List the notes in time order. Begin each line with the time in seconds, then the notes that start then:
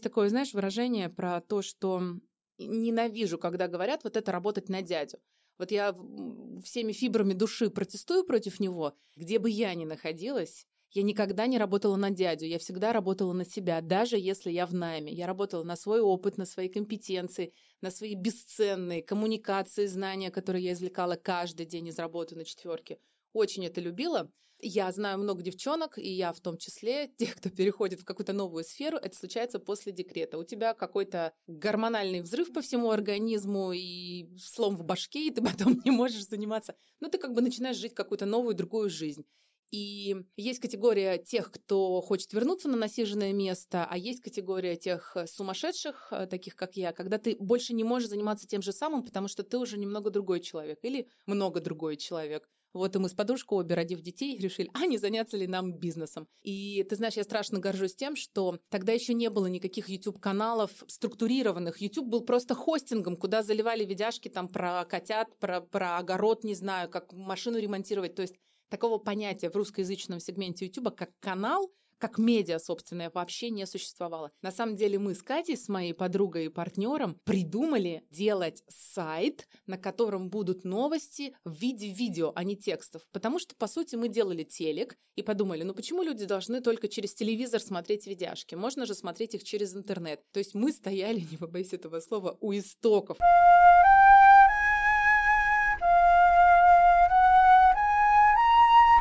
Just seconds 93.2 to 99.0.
93.20 F5
93.83 G5
94.47 G#5
95.80 F5
97.08 F#5
97.74 G#5
98.35 A#5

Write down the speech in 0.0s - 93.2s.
такое, знаешь, выражение про то, что ненавижу, когда говорят вот это работать на дядю. Вот я всеми фибрами души протестую против него, где бы я ни находилась. Я никогда не работала на дядю, я всегда работала на себя, даже если я в найме. Я работала на свой опыт, на свои компетенции, на свои бесценные коммуникации, знания, которые я извлекала каждый день из работы на четверке очень это любила. Я знаю много девчонок, и я в том числе, тех, кто переходит в какую-то новую сферу, это случается после декрета. У тебя какой-то гормональный взрыв по всему организму и слом в башке, и ты потом не можешь заниматься. Ну, ты как бы начинаешь жить какую-то новую, другую жизнь. И есть категория тех, кто хочет вернуться на насиженное место, а есть категория тех сумасшедших, э, таких как я, когда ты больше не можешь заниматься тем же самым, потому что ты уже немного другой человек или много другой человек. Вот и мы с подружкой, обе родив детей, решили, а не заняться ли нам бизнесом. И ты знаешь, я страшно горжусь тем, что тогда еще не было никаких YouTube-каналов структурированных. YouTube был просто хостингом, куда заливали видяшки там про котят, про, про огород, не знаю, как машину ремонтировать. То есть такого понятия в русскоязычном сегменте YouTube, как канал, как медиа, собственное, вообще не существовало. На самом деле мы с Катей, с моей подругой и партнером, придумали делать сайт, на котором будут новости в виде видео, а не текстов. Потому что, по сути, мы делали телек и подумали, ну почему люди должны только через телевизор смотреть видяшки? Можно же смотреть их через интернет. То есть мы стояли, не побоюсь этого слова, у истоков